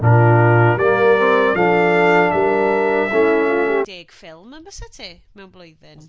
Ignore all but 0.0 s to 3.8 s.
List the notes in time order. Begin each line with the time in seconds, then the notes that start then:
0.00 A#2 D4 F4 A#4
0.75 G3 A#3 A#4 D5
1.17 C4
1.54 F3 D4 A4 F5
2.30 G3 A#4 E5
3.10 A3 C#4 E4
3.47 F4
3.68 G4